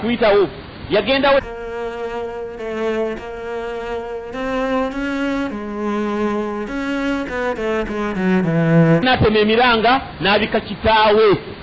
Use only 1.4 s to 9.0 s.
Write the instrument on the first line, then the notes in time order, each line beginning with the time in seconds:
cello
1.42 A#3
2.58 A3
3.18 A#3
4.33 C4
4.92 C#4
5.50 G#3
6.67 C#4
7.28 B3
7.56 A3
7.87 G#3
8.15 F#3
8.44 E3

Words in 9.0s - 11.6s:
n'atema emiranga n'abika kitaawe.